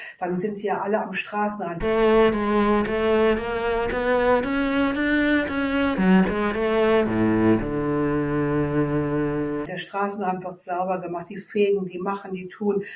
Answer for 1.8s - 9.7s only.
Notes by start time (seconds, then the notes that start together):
1.80 A3
2.32 G#3
2.86 A3
3.37 A#3
3.91 B3
4.43 C#4
4.94 D4
5.48 C#4
5.97 F#3
6.29 G#3
6.54 A3
7.07 A2
7.59 D3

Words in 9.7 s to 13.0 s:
Der Straßenrand wird sauber gemacht, die fegen, die machen, die tun.